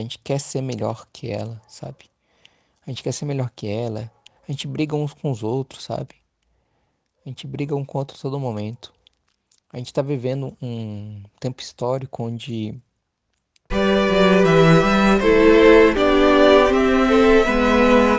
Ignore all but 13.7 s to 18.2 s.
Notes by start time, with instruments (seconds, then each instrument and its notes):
13.70 cello G3, viola G4, violin B4 D5
14.09 cello F#3
14.44 cello E3, violin E5
14.82 cello G3
15.19 cello A3, viola E4, violin A4 C5
15.93 cello B3, viola D4, violin G4 D5
16.66 viola C4, cello C4
16.73 violin E5
17.08 violin A4
17.45 cello G#3, viola B3, violin B4